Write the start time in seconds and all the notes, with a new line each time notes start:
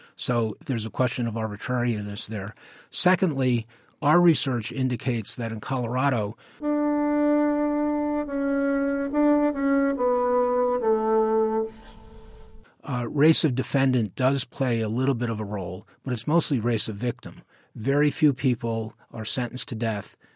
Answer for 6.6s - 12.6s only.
6.60 D4
8.26 C#4
9.12 D4
9.53 C#4
9.96 B3
10.80 A3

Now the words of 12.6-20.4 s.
uh, race of defendant does play a little bit of a role, but it's mostly race of victim. Very few people are sentenced to death